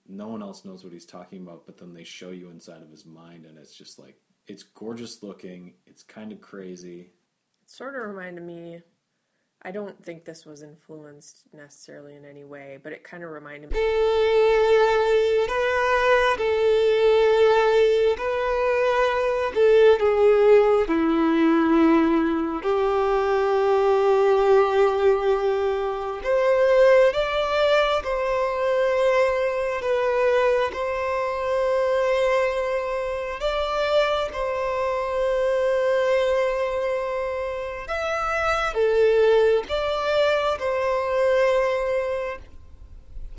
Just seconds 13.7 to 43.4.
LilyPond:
\new Staff \with { instrumentName = "violin" } { \time 4/4 \tempo 4 = 67 a'2 b'4 a'4~ | a'4 b'4. a'8 gis'4 | e'2 g'2~ | g'2 c''4 d''4 |
c''2 b'4 c''4~ | c''2 d''4 c''4~ | c''2. e''4 | a'4 d''4 c''2 | }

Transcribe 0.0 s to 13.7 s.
No one else knows what he's talking about, but then they show you inside of his mind, and it's just like it's gorgeous looking. It's kind of crazy. It sort of reminded me. I don't think this was influenced necessarily in any way, but it kind of reminded